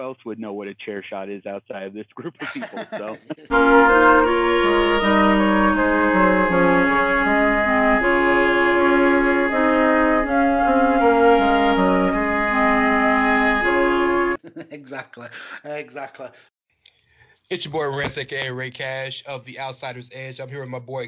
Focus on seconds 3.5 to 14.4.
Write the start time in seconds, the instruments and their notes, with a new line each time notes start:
3.50 bassoon A#3, clarinet C#4, oboe F4, flute A#4
3.88 clarinet D#4, flute C5
4.22 clarinet F4, oboe A#4, flute C#5
4.63 bassoon G#3
4.98 bassoon G3, clarinet D#4, flute D#5
5.38 flute C#5
5.73 bassoon G#3, oboe G#4, flute C5
6.13 bassoon F#3
6.49 bassoon F3, clarinet C#4, flute C#5
6.88 bassoon C#3
7.25 bassoon G#3, flute D#5
7.64 clarinet C4
7.98 bassoon C#3, clarinet F4, flute C#5
8.75 bassoon C#4
9.50 bassoon C4, clarinet D#4, flute D#5
10.23 clarinet C#4, bassoon C#4, flute F5
10.65 bassoon C4
10.99 bassoon A#3, oboe A#4
11.38 bassoon G#3
11.75 bassoon F#3, flute D#5
12.13 bassoon G#3, oboe G#4
12.49 clarinet C4
13.61 bassoon C#3, clarinet F4, flute C#5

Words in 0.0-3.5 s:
else would know what a chair shot is outside of this group of people? So